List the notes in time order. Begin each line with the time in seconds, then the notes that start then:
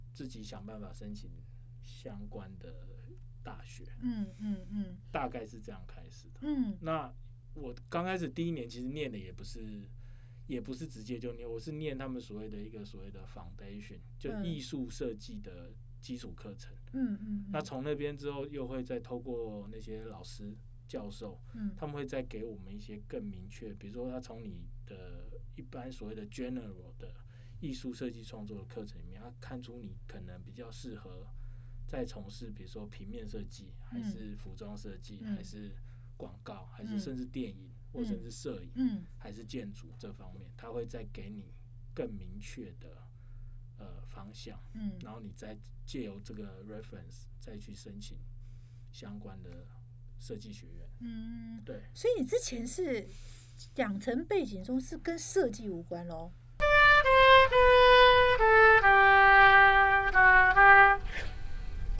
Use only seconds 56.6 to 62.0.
56.60 D5
57.04 C5
57.51 B4
58.39 A4
58.82 G4
60.13 F#4
60.54 G4